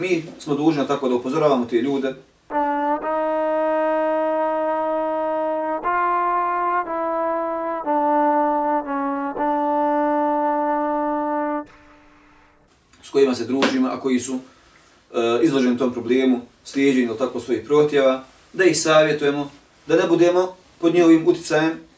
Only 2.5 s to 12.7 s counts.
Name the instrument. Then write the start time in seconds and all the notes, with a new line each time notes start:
trombone
2.50 D4
3.02 D#4
5.83 F4
6.85 E4
7.84 D4
8.84 C#4
9.37 D4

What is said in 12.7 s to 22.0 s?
s kojima se družimo, a koji su e, izloženi tom problemu, slijeđeni tako svojih protjeva, da ih savjetujemo, da ne budemo pod njihovim uticajem,